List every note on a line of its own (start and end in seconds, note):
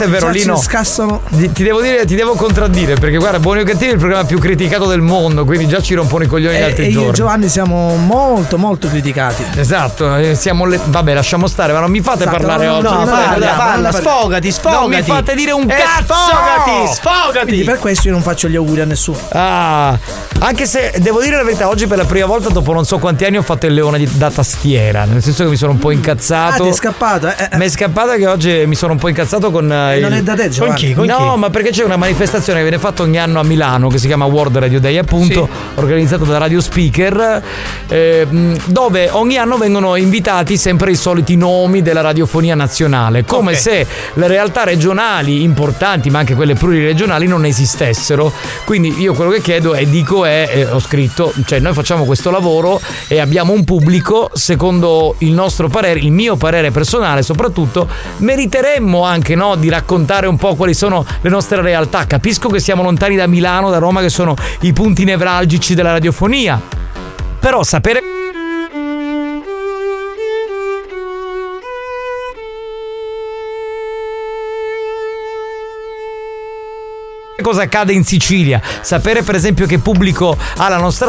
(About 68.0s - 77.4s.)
68.00 68.33 F#4
68.33 68.69 E4
68.71 69.44 D4
69.44 70.17 G4
70.17 70.47 A4
70.47 70.84 G4
70.90 71.62 F#4
71.62 72.34 B4
72.34 77.39 A4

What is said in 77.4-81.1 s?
cosa accade in Sicilia, sapere per esempio che pubblico ha la nostra